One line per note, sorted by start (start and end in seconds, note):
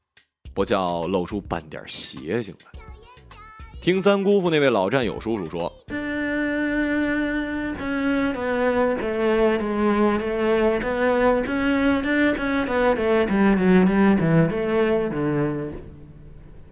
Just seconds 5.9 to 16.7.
5.90 7.74 D4
7.79 8.35 C#4
8.35 8.96 B3
9.01 9.59 A3
9.59 10.19 G#3
10.19 10.81 A3
10.82 11.43 B3
11.46 12.04 C#4
12.04 12.34 D4
12.37 12.67 C#4
12.67 12.96 B3
12.96 13.27 A3
13.29 13.57 G3
13.57 13.87 F#3
13.87 14.17 G3
14.20 14.49 E3
14.49 15.10 A3
15.10 15.72 D3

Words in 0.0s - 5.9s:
不叫露出半点邪性来。听三姑父那位老战友叔叔说。